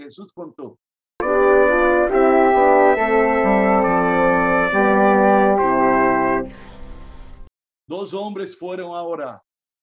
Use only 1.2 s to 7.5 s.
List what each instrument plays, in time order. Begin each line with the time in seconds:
1.20 bassoon B3, flute D4, horn G4, trumpet D5
1.68 horn F4
2.08 bassoon C4, horn E4, flute G4, trumpet E5
2.53 bassoon B3, horn D4
2.96 bassoon A3, horn C4, flute A4
3.43 bassoon G3
3.82 bassoon F3, trumpet D5
4.71 bassoon G3, horn B3, flute G4
5.57 bassoon C3, horn E4, trumpet C5